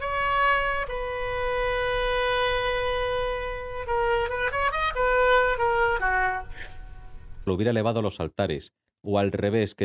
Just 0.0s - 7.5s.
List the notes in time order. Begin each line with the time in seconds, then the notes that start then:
0.00 C#5
0.88 B4
3.86 A#4
4.29 B4
4.51 C#5
4.71 D#5
4.95 B4
5.58 A#4
5.99 F#4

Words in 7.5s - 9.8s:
lo hubiera elevado a los altares. O al revés, que